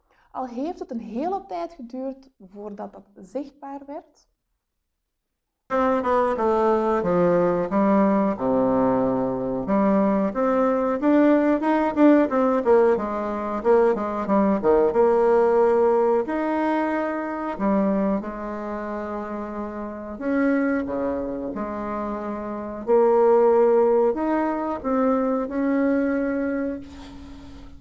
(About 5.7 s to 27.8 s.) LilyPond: \new Staff \with { instrumentName = "bassoon" } { \time 4/4 \tempo 4 = 91 c'8 b8 a4 f4 g4 | c2 g4 c'4 | d'4 dis'8 d'8 c'8 ais8 gis4 | ais8 gis8 g8 dis8 ais2 |
dis'2 g4 gis4~ | gis2 cis'4 cis4 | gis2 ais2 | dis'4 c'4 cis'2 | }